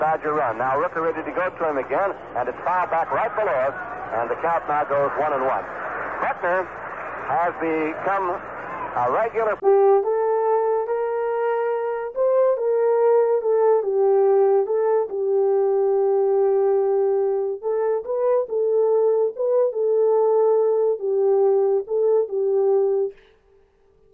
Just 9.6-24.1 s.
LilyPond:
\new Staff \with { instrumentName = "horn" } { \time 4/4 \tempo 4 = 142 g'4 a'2 ais'4~ | ais'2 c''4 ais'4~ | ais'4 a'4 g'2 | a'4 g'2.~ |
g'2. a'4 | b'4 a'2 b'4 | a'2. g'4~ | g'4 a'4 g'2 | }